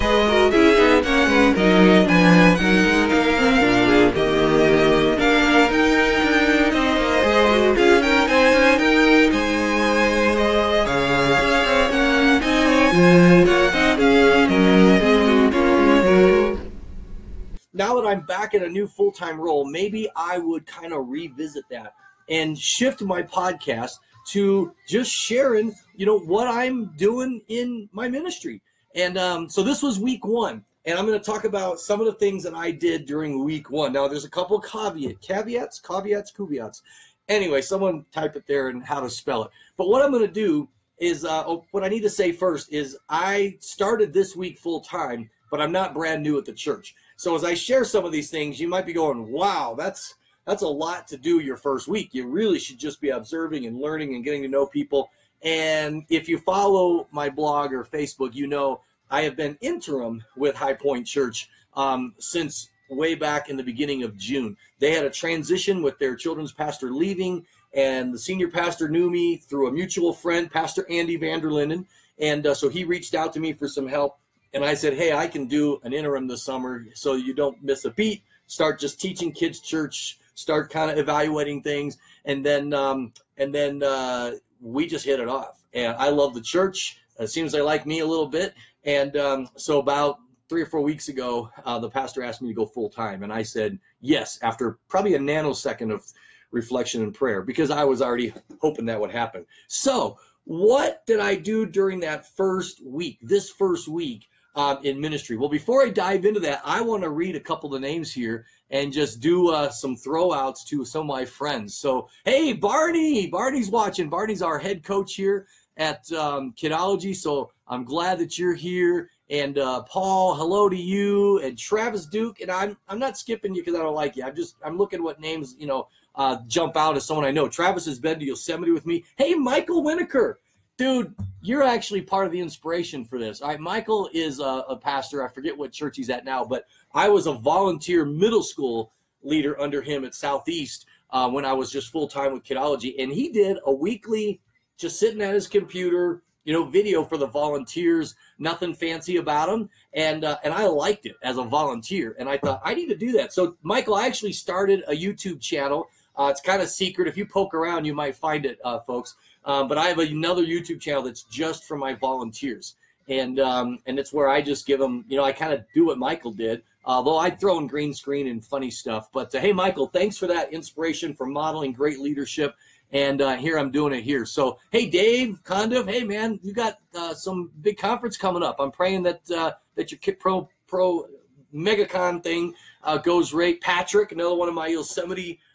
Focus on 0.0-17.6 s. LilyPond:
<<
  \new Staff \with { instrumentName = "violin" } { \time 4/4 \tempo 4 = 116 dis''4 e''4 fis''4 dis''4 | gis''4 fis''4 f''2 | dis''2 f''4 g''4~ | g''4 dis''2 f''8 g''8 |
gis''4 g''4 gis''2 | dis''4 f''2 fis''4 | gis''2 fis''4 f''4 | dis''2 cis''2 | }
  \new Staff \with { instrumentName = "violin" } { \time 4/4 b'8 ais'8 gis'4 cis''8 b'8 ais'4 | b'4 ais'2~ ais'8 gis'8 | g'2 ais'2~ | ais'4 c''2 gis'8 ais'8 |
c''4 ais'4 c''2~ | c''4 cis''2. | dis''8 cis''8 c''4 cis''8 dis''8 gis'4 | ais'4 gis'8 fis'8 f'4 ais'4 | }
  \new Staff \with { instrumentName = "viola" } { \time 4/4 gis'8 fis'8 e'8 dis'8 cis'4 dis'4 | d'4 dis'4. c'8 d'4 | ais2 d'4 dis'4~ | dis'2 gis'8 fis'8 f'8 dis'8~ |
dis'1 | gis'2. cis'4 | dis'4 f'4. dis'8 cis'4~ | cis'4 c'4 cis'4 fis'4 | }
  \new Staff \with { instrumentName = "cello" } { \time 4/4 gis4 cis'8 b8 ais8 gis8 fis4 | f4 fis8 gis8 ais4 ais,4 | dis2 ais4 dis'4 | d'4 c'8 ais8 gis4 cis'4 |
c'8 cis'8 dis'4 gis2~ | gis4 cis4 cis'8 c'8 ais4 | c'4 f4 ais8 c'8 cis'4 | fis4 gis4 ais8 gis8 fis8 gis8 | }
>>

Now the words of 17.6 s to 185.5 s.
now that I'm back in a new full time role, maybe I would kind of revisit that and shift my podcast to just sharing, you know, what I'm doing in my ministry. And um, so this was week one. And I'm going to talk about some of the things that I did during week one. Now, there's a couple caveat, caveats, caveats, caveats Anyway, someone type it there and how to spell it. But what I'm going to do is uh, oh, what I need to say first is I started this week full time, but I'm not brand new at the church. So as I share some of these things, you might be going, "Wow, that's that's a lot to do your first week. You really should just be observing and learning and getting to know people." And if you follow my blog or Facebook, you know I have been interim with High Point Church um, since way back in the beginning of June. They had a transition with their children's pastor leaving, and the senior pastor knew me through a mutual friend, Pastor Andy Vanderlinden. And uh, so he reached out to me for some help. And I said, Hey, I can do an interim this summer so you don't miss a beat. Start just teaching kids church, start kind of evaluating things. And then, um, and then uh, we just hit it off. And I love the church. It seems they like me a little bit. And um, so about three or four weeks ago, uh, the pastor asked me to go full time, and I said yes after probably a nanosecond of reflection and prayer because I was already hoping that would happen. So, what did I do during that first week? This first week uh, in ministry. Well, before I dive into that, I want to read a couple of names here and just do uh, some throwouts to some of my friends. So, hey, Barney, Barney's watching. Barney's our head coach here at um, Kidology. So I'm glad that you're here and uh, Paul, hello to you, and Travis Duke. And I'm I'm not skipping you because I don't like you. I'm just I'm looking what names you know uh, jump out as someone I know. Travis has been to Yosemite with me. Hey, Michael Winokur, dude, you're actually part of the inspiration for this. All right, Michael is a, a pastor. I forget what church he's at now, but I was a volunteer middle school leader under him at Southeast uh, when I was just full time with Kidology, and he did a weekly, just sitting at his computer you know, video for the volunteers. Nothing fancy about them, and uh, and I liked it as a volunteer, and I thought I need to do that. So, Michael, I actually started a YouTube channel. Uh, it's kind of secret. If you poke around, you might find it, uh, folks. Um, but I have another YouTube channel that's just for my volunteers, and um, and it's where I just give them. You know, I kind of do what Michael did, although I throw in green screen and funny stuff. But uh, hey, Michael, thanks for that inspiration for modeling great leadership and uh, here I'm doing it here. So, hey, Dave Condiv, hey man, you got uh, some big conference coming up. I'm praying that uh, that your kit Pro Pro MegaCon thing uh, goes right. Patrick, another one of my Yosemite